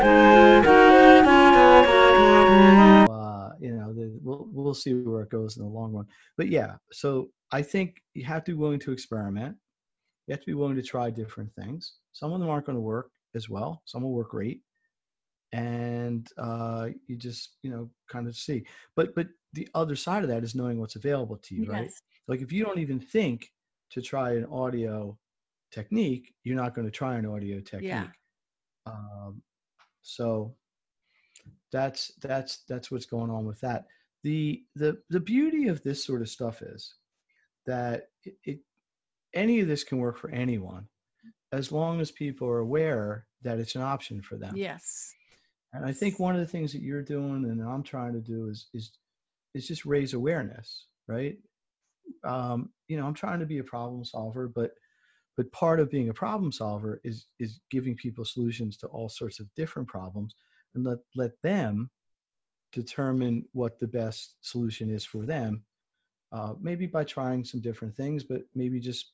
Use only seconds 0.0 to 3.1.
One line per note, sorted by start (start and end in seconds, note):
0.00 0.63 G#3
0.00 0.32 D#4
0.00 0.61 C5
0.00 0.63 G#5
0.32 0.62 F4
0.62 1.24 D#4
0.62 1.24 F#4
0.62 0.90 A#4
0.62 1.24 F#5
0.90 1.21 C5
1.24 1.54 C#4
1.24 1.86 F4
1.24 2.77 C#5
1.24 1.85 G#5
1.54 1.84 B3
1.84 2.15 A#3
1.84 2.77 F#4
1.84 3.07 A#5
2.16 2.47 G#3
2.47 3.07 G3
2.77 3.07 D#4
2.77 3.07 D#5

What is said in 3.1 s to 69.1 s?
uh, you know, the, we'll we'll see where it goes in the long run. But yeah, so I think you have to be willing to experiment. You have to be willing to try different things. Some of them aren't going to work as well. Some will work great, and uh, you just you know kind of see. But but the other side of that is knowing what's available to you, yes. right? Like if you don't even think to try an audio technique, you're not going to try an audio technique. Yeah. Um, so that's that's that's what's going on with that. The the the beauty of this sort of stuff is that it, it any of this can work for anyone as long as people are aware that it's an option for them. Yes. And I think one of the things that you're doing and I'm trying to do is is is just raise awareness, right? Um, you know, I'm trying to be a problem solver, but but part of being a problem solver is is giving people solutions to all sorts of different problems and let let them determine what the best solution is for them uh, maybe by trying some different things but maybe just